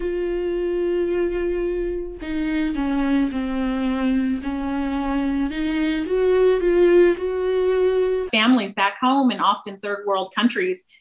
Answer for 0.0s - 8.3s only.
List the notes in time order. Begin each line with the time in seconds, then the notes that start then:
0.00 F4
2.21 D#4
2.75 C#4
3.31 C4
4.42 C#4
5.50 D#4
6.06 F#4
6.60 F4
7.17 F#4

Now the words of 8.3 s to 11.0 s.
families back home and often third world countries